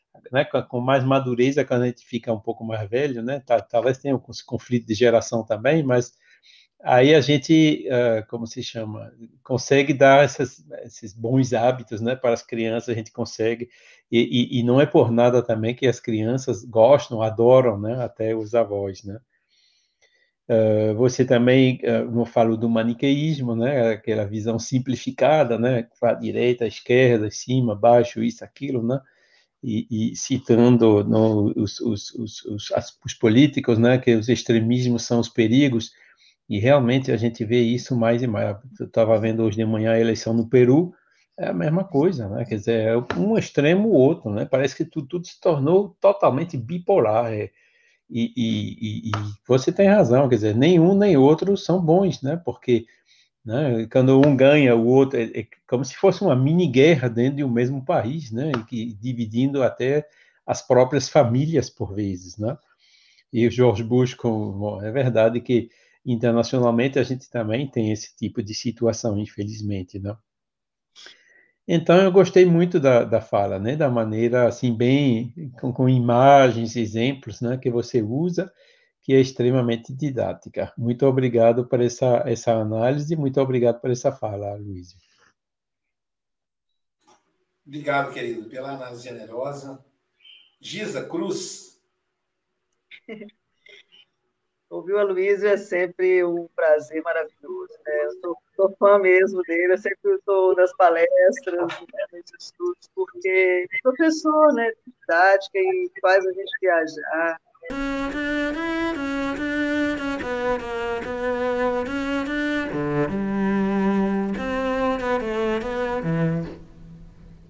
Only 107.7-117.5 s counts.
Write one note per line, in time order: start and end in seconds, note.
107.70 108.12 C#4
108.13 108.54 D4
108.54 108.95 E4
108.95 109.36 C#4
109.37 109.98 D4
109.98 110.18 C#4
110.22 110.60 B3
110.60 111.01 A#3
111.04 111.86 B3
111.86 112.26 C#4
112.26 112.68 D4
112.72 113.08 D3
113.08 114.33 G3
114.37 115.00 C4
115.00 115.20 B3
115.20 115.61 A3
115.61 116.03 B3
116.03 116.44 E3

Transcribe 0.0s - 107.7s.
né, com, mais madureza quando a gente fica um pouco mais velho, né? Tá, talvez tenha um conflito de geração também, mas aí a gente, uh, como se chama, consegue dar essas, esses bons hábitos, né? Para as crianças a gente consegue e, e, e não é por nada também que as crianças gostam, adoram, né? Até os avós, né? Uh, você também, uh, não falo do maniqueísmo, né, aquela visão simplificada, né, para direita, esquerda, cima, baixo, isso, aquilo, né, e, e citando no, os, os, os, os, os políticos, né, que os extremismos são os perigos, e realmente a gente vê isso mais e mais. Eu estava vendo hoje de manhã a eleição no Peru, é a mesma coisa, né? Quer dizer, é um extremo ou outro, né? Parece que tudo, tudo se tornou totalmente bipolar. É, e, e, e, você tem razão, quer dizer, nenhum nem outro são bons, né? Porque né, quando um ganha, o outro é, é como se fosse uma mini guerra dentro de um mesmo país, né? Que, dividindo até as próprias famílias por vezes, né? E o George Bush, com, é verdade que internacionalmente a gente também tem esse tipo de situação, infelizmente, né? Então eu gostei muito da, da fala, né, da maneira assim bem com, com imagens, exemplos, né, que você usa, que é extremamente didática. Muito obrigado por essa essa análise, muito obrigado por essa fala, Luiz. Obrigado, querido, pela análise generosa. Giza Cruz. Ouvir o Aloysio é sempre um prazer maravilhoso. Né? Eu sou, sou fã mesmo dele, eu sempre estou nas palestras, nos estudos, porque é professor, né, didática e faz a gente viajar.